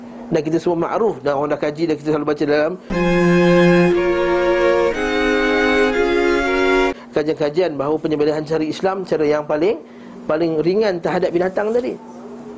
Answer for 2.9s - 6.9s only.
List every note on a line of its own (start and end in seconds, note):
2.90 3.91 F3
2.90 4.92 F4
2.90 3.90 C5
2.90 3.93 G#5
3.92 4.92 A#3
3.92 4.94 A#4
3.92 4.94 C#5
4.92 5.94 C4
4.92 5.92 D#4
4.92 6.44 G#4
4.92 5.92 F#5
5.92 6.93 C#4
5.92 6.42 F4
5.92 6.92 F5
6.42 6.92 F#4
6.42 6.93 A#4